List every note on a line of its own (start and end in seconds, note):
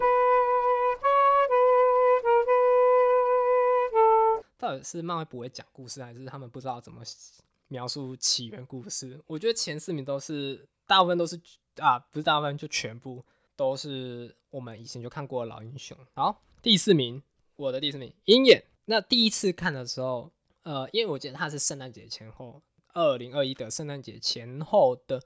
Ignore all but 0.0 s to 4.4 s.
0.00 0.97 B4
1.01 1.48 C#5
1.48 2.21 B4
2.22 2.45 A#4
2.45 3.90 B4
3.90 4.39 A4